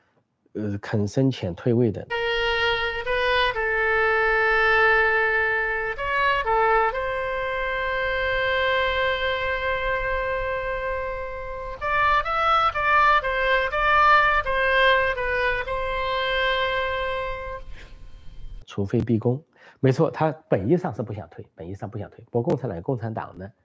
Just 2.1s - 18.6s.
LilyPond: \new Staff \with { instrumentName = "oboe" } { \time 4/4 \tempo 4 = 124 ais'2 b'4 a'4~ | a'1 | cis''4 a'4 c''2~ | c''1~ |
c''1 | d''4 e''4 d''4 c''4 | d''4. c''4. b'4 | c''1 | }